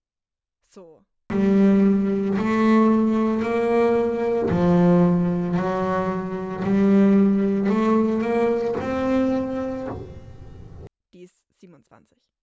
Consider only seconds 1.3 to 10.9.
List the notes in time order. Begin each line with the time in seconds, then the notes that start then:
1.30 G3
2.38 A3
3.42 A#3
4.50 F3
5.57 F#3
6.64 G3
7.69 A3
8.21 A#3
8.80 C4